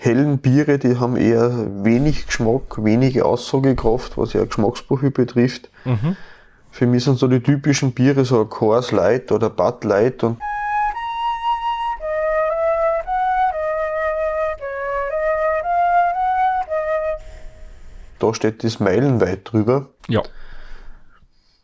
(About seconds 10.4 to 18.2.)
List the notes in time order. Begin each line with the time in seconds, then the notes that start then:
10.40 G#5
10.94 A#5
11.99 D#5
12.49 E5
13.04 F#5
13.51 D#5
14.59 C#5
15.10 D#5
15.62 F5
16.12 F#5
16.67 D#5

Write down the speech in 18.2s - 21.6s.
da steht das meilenweit drüber. Ja.